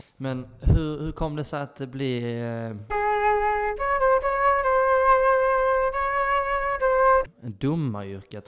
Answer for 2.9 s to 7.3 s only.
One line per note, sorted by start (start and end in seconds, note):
2.90 3.75 G#4
3.78 3.99 C#5
3.99 4.21 C5
4.21 4.63 C#5
4.63 5.92 C5
5.92 6.79 C#5
6.80 7.23 C5